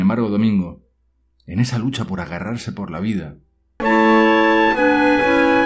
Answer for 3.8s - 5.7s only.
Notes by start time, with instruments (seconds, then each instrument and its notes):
3.80 double bass A3, clarinet E4 C#5, trumpet A5
4.73 double bass B3, clarinet D4 B4, trumpet G#5
5.21 double bass C#4, clarinet E4